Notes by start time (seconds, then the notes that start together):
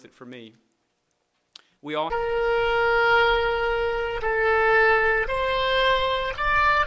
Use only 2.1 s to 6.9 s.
2.10 A#4
4.21 A4
5.28 C5
6.37 D5